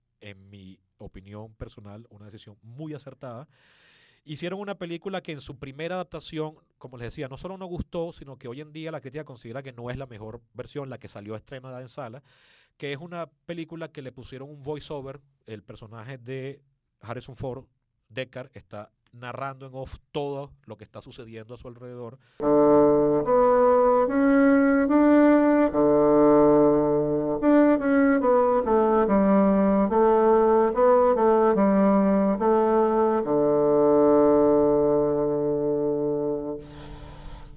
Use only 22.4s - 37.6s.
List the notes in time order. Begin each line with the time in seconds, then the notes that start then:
22.40 D3
23.24 B3
24.07 C#4
24.87 D4
25.71 D3
27.40 D4
27.79 C#4
28.20 B3
28.65 A3
29.07 G3
29.89 A3
30.73 B3
31.15 A3
31.54 G3
32.38 A3
33.24 D3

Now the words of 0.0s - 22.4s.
en mi opinión personal, una decisión muy acertada. Hicieron una película que en su primera adaptación, como les decía, no solo no gustó, sino que hoy en día la crítica considera que no es la mejor versión, la que salió estrenada en sala, que es una película que le pusieron un voiceover, el personaje de Harrison Ford, Deckard, está narrando en off todo lo que está sucediendo a su alrededor,